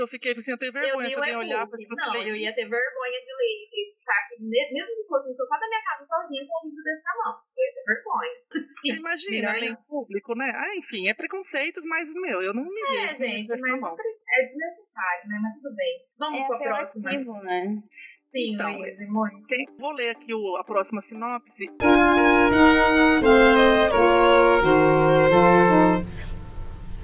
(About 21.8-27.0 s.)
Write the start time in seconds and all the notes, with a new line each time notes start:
21.80 D4 F4 A#4 G#5
21.97 F4
22.16 A#4
22.50 D#4 F#5
23.21 A3 C4 C5 F5
23.55 D#5
23.91 A#3 F4 A#4 C#5
24.59 D#3 F#4 C5
25.29 F3 F4 A4
25.66 D#4